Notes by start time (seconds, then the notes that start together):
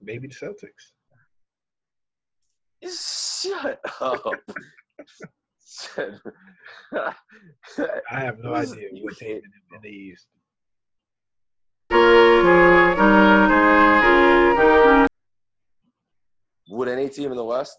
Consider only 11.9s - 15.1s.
11.90 A#3 F4 A#4 C#5
12.42 F3 G#4
12.96 G3 D#4 A#4
13.48 G#3 G#4 C5
14.01 C#3 F4 A#4
14.55 D#3 D#4 G4
14.83 C#4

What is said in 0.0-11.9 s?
Maybe the Celtics. Shut up. Oh. Shut- I have no idea you what team in, in the East.